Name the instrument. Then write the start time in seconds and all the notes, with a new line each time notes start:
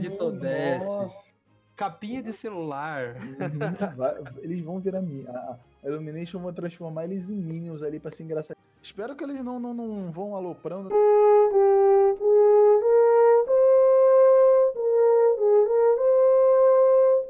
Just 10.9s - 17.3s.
horn
10.90 G#4
11.51 G4
12.20 G#4
12.81 A#4
13.47 C5
14.75 A#4
15.37 G#4
15.66 A#4
15.97 C5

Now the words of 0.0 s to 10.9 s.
de Toadette, Nossa. capinha de celular. Uhum, vai- eles vão virar a, a Illumination vão transformar eles em Minions ali pra ser engraçado. Espero que eles não, não, não vão aloprando